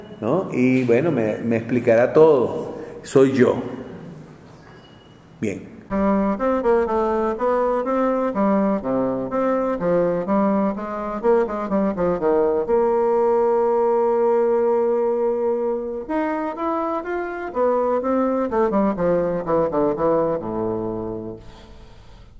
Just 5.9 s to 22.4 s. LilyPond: \new Staff \with { instrumentName = "bassoon" } { \time 4/4 \tempo 4 = 124 g4 c'8 ais8 a4 b4 | c'4 g4 c4 c'4 | f4 g4 gis4 ais8 gis8 | g8 f8 dis4 ais2~ |
ais1~ | ais4 dis'4 e'4 f'4 | b4 c'4 a8 g8 f4 | e8 d8 e4 a,2 | }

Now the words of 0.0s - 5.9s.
¿no? Y bueno, me, me explicará todo. Soy yo. Bien,